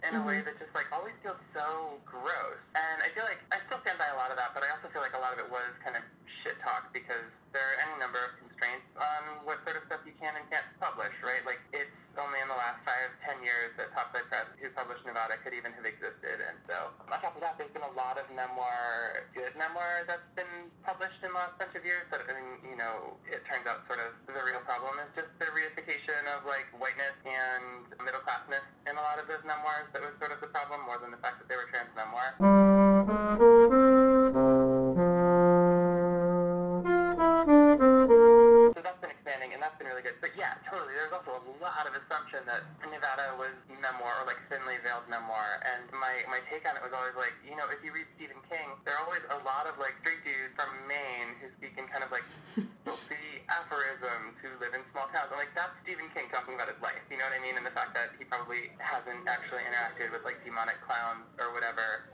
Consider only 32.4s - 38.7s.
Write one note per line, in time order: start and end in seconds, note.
32.40 33.03 G3
33.06 33.38 G#3
33.38 33.68 A#3
33.68 34.31 C4
34.32 34.94 C3
34.94 36.83 F3
36.83 37.15 F4
37.17 37.46 E4
37.46 37.77 D4
37.78 38.07 C4
38.07 38.70 A#3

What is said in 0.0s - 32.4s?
in a way mm-hmm. that just like always feels so gross. And I feel like I still stand by a lot of that, but I also feel like a lot of it was kind of shit talk because there are any number of constraints on what sort of stuff you can and can't publish, right? Like it's only in the last five, ten years that Topside Press, who published Nevada, could even have existed. And so, on top of that, there's been a lot of memoir, good memoir that's been published in the last bunch of years. That, I mean, you know, it turns out sort of the real problem is just the reification of like whiteness and middle classness in a lot of those memoirs. That was sort of the problem more than the fact that they were trans memoirs.